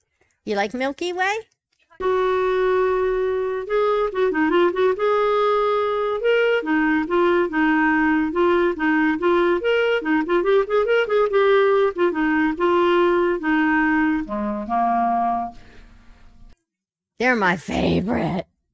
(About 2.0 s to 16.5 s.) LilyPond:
\new Staff \with { instrumentName = "clarinet" } { \time 4/4 \tempo 4 = 142 fis'1 | gis'4 fis'8 dis'8 f'8 fis'8 gis'4~ | gis'2 ais'4 dis'4 | f'4 dis'2 f'4 |
dis'4 f'4 ais'4 dis'8 f'8 | g'8 gis'8 ais'8 gis'8 g'4. f'8 | dis'4 f'2 dis'4~ | dis'4 gis4 ais2 | }